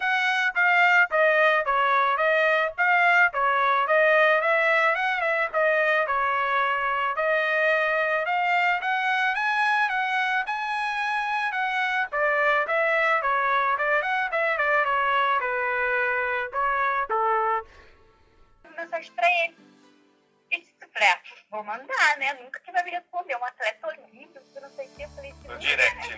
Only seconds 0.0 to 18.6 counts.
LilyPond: \new Staff \with { instrumentName = "trumpet" } { \time 4/4 \tempo 4 = 109 fis''4 f''4 dis''4 cis''4 | dis''4 f''4 cis''4 dis''4 | e''4 fis''8 e''8 dis''4 cis''4~ | cis''4 dis''2 f''4 |
fis''4 gis''4 fis''4 gis''4~ | gis''4 fis''4 d''4 e''4 | cis''4 d''8 fis''8 e''8 d''8 cis''4 | b'2 cis''4 a'4 | }